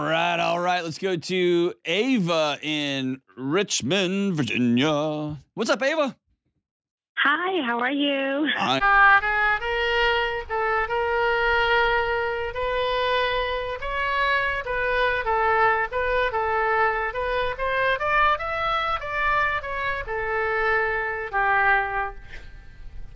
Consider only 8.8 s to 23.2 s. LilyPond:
\new Staff \with { instrumentName = "oboe" } { \time 4/4 \tempo 4 = 144 g'4 gis'4 ais'2 | a'4 ais'2.~ | ais'4 b'2. | cis''2 b'4. a'8~ |
a'4 b'4 a'2 | b'4 c''4 d''4 e''4~ | e''8 d''4. cis''4 a'4~ | a'2 g'2 | }